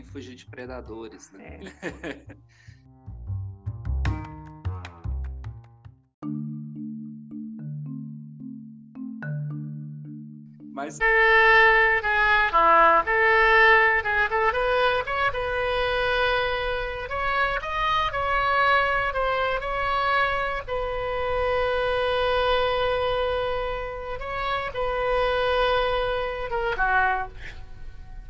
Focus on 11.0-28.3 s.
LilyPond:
\new Staff \with { instrumentName = "oboe" } { \time 4/4 \tempo 4 = 118 a'2 gis'4 e'4 | a'2 gis'8 a'8 b'4 | cis''8 b'2.~ b'8 | cis''4 dis''4 cis''2 |
c''4 cis''2 b'4~ | b'1~ | b'2 cis''4 b'4~ | b'2~ b'8 ais'8 fis'4 | }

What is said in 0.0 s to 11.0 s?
fugir de predadores, né? É. Mas